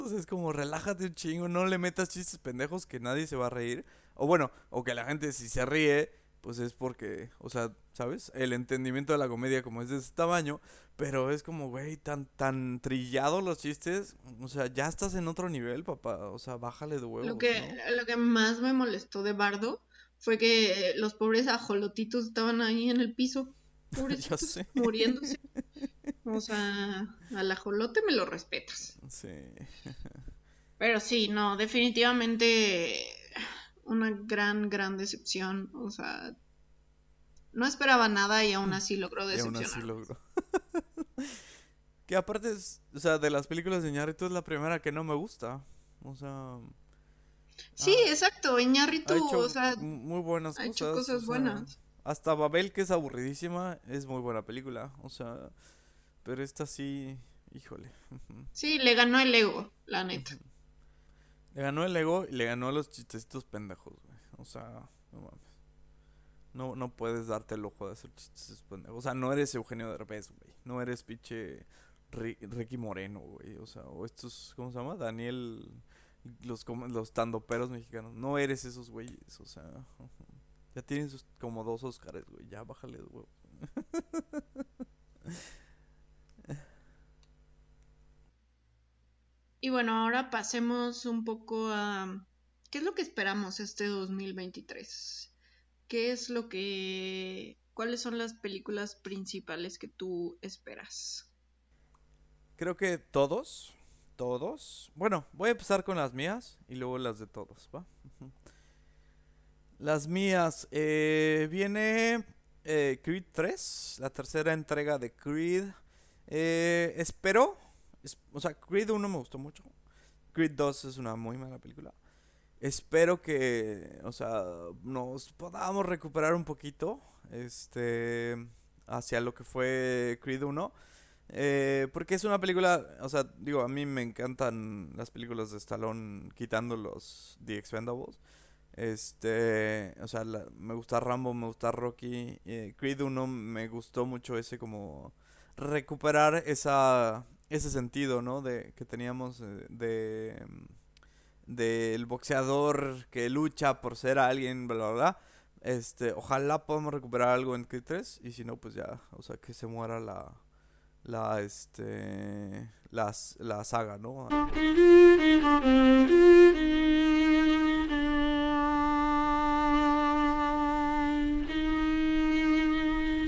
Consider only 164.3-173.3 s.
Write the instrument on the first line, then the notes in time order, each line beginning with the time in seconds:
viola
164.30 D4
164.55 D#4
164.75 F4
165.18 D#4
165.42 D4
165.61 C4
166.08 F4
166.53 D#4
167.89 D4
171.48 D#4